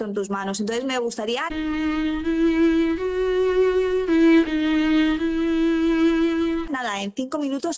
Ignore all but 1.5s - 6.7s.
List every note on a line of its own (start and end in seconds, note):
1.50 2.23 D#4
2.24 2.97 E4
2.97 4.07 F#4
4.07 4.45 E4
4.45 5.18 D#4
5.18 6.66 E4